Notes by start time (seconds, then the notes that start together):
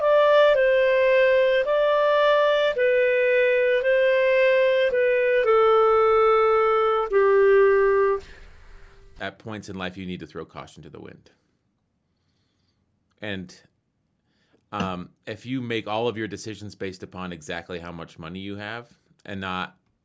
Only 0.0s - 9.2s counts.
0.00 D5
0.55 C5
1.65 D5
2.75 B4
3.82 C5
4.91 B4
5.44 A4
7.10 G4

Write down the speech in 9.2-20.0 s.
at points in life you need to throw caution to the wind. And um, if you make all of your decisions based upon exactly how much money you have and not